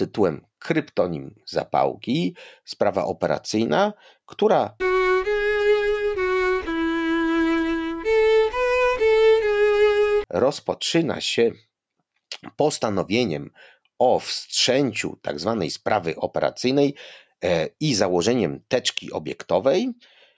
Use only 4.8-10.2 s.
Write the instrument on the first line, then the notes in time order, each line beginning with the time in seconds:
violin
4.80 F#4
5.24 G#4
6.16 F#4
6.66 E4
8.04 A4
8.52 B4
8.99 A4
9.41 G#4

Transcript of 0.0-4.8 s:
tytułem Kryptonim Zapałki, sprawa operacyjna, która